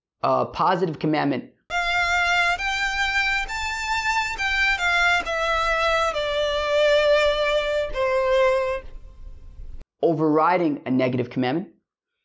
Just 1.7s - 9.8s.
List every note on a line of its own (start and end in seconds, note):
1.70 2.57 F5
2.57 3.46 G5
3.48 4.36 A5
4.38 4.78 G5
4.78 5.22 F5
5.25 6.13 E5
6.13 7.90 D5
7.93 8.81 C5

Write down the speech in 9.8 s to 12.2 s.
overriding a negative commandment?